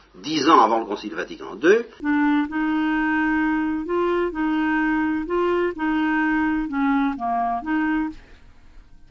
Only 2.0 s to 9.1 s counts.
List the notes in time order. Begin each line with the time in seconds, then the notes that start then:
2.00 D4
2.48 D#4
3.85 F4
4.31 D#4
5.26 F4
5.75 D#4
6.68 C#4
7.16 A#3
7.62 D#4